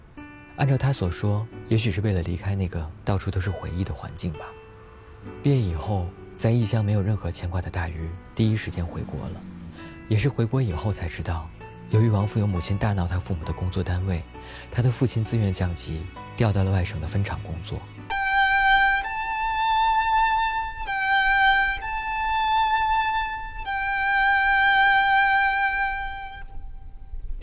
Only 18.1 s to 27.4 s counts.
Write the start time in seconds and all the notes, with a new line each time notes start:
18.10 G5
19.04 A5
20.86 G5
21.81 A5
23.64 G5